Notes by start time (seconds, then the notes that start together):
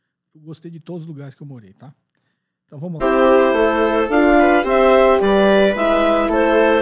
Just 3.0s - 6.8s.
3.00 C4 E4 G4 C5
3.52 A3 A4
4.09 D4 F4 F5
4.39 B4
4.62 C4 G4 C5 E5
5.20 G3 B4 D5
5.75 G#3 E4 E5
6.28 A3 A4 C5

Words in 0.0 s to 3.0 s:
Eu gostei de todos os lugares que eu morei, tá? Então vamos